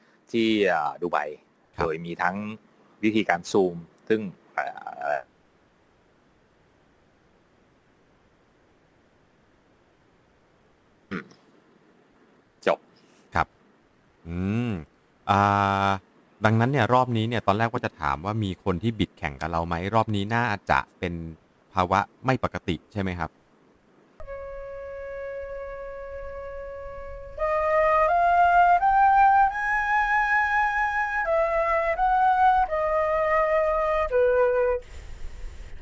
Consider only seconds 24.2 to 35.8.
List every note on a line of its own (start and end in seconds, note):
24.20 27.38 C#5
27.38 28.08 D#5
28.08 28.78 F5
28.79 29.49 G5
29.49 31.25 G#5
31.25 31.95 E5
31.96 32.66 F#5
32.68 34.09 D#5
34.10 34.81 B4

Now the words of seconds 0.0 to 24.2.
ที่เอ่อดูไบโดยมีทั้งวิธีการซูมซึ่งเอ่ออ่าดังนั้นเนี่ยรอบนี้เนี่ยตอนแรกว่าจะถามว่ามีคนที่บิดแข่งกับเราไหม รอบนี้น่าจะเป็นภาวะไม่ปกติใช่ไหมครับ